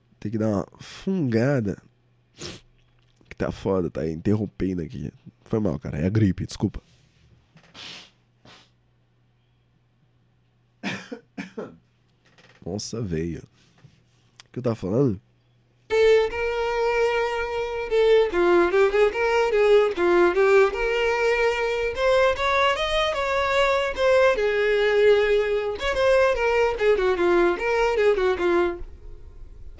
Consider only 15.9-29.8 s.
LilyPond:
\new Staff \with { instrumentName = "violin" } { \time 4/4 \tempo 4 = 149 a'4 ais'2.~ | ais'4 a'4 f'4 g'8 gis'8 | ais'4 gis'4 f'4 g'4 | ais'2. c''4 |
cis''4 dis''4 cis''2 | c''4 gis'2.~ | gis'8 cis''8 c''4 ais'4 gis'8 fis'8 | f'4 ais'4 gis'8 fis'8 f'4 | }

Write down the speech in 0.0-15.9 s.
tem que dar uma fungada. Que tá foda, tá interrompendo aqui. Foi mal, cara. É a gripe, desculpa. Nossa, veio. que eu tava falando?